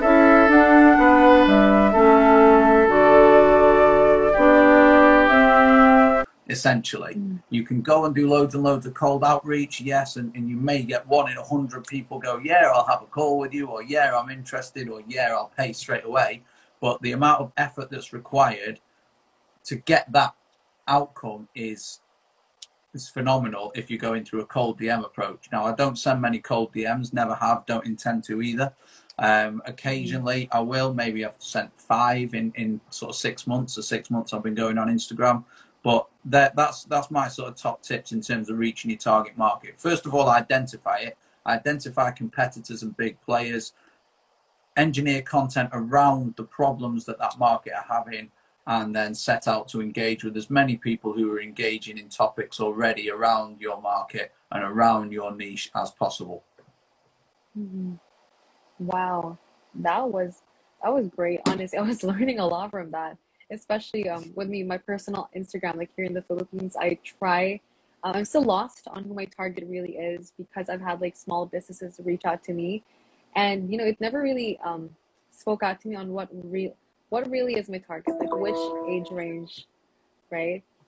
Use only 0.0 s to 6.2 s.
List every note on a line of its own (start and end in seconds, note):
0.00 0.48 C#4
0.00 0.49 E4
0.00 0.96 A4
0.00 0.49 E5
0.48 0.96 D4
0.48 1.93 D4
0.48 1.47 F#5
0.98 1.46 B3
0.98 1.92 B4
1.46 1.94 G3
1.46 2.89 E5
1.92 2.88 A3
1.92 2.87 C#4
1.92 4.32 A4
2.87 4.32 D3
2.87 4.31 F#4
2.87 5.27 D5
4.32 5.29 B3
4.32 5.32 D4
4.32 6.24 G4
5.27 6.24 C4
5.27 6.23 E5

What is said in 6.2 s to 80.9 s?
Essentially, Mm. you can go and do loads and loads of cold outreach, yes, and, and you may get one in a hundred people go, Yeah, I'll have a call with you, or Yeah, I'm interested, or Yeah, I'll pay straight away. But the amount of effort that's required to get that outcome is is phenomenal if you're going through a cold DM approach. Now, I don't send many cold DMs, never have, don't intend to either. Um, occasionally, I will. Maybe I've sent five in, in sort of six months. or six months I've been going on Instagram, but that, that's that's my sort of top tips in terms of reaching your target market. First of all, identify it. Identify competitors and big players. Engineer content around the problems that that market are having, and then set out to engage with as many people who are engaging in topics already around your market and around your niche as possible. Mhm. Wow, that was that was great. Honestly, I was learning a lot from that, especially um with me, my personal Instagram. Like here in the Philippines, I try. Uh, I'm still lost on who my target really is because I've had like small businesses reach out to me, and you know it never really um spoke out to me on what real what really is my target, like which age range, right?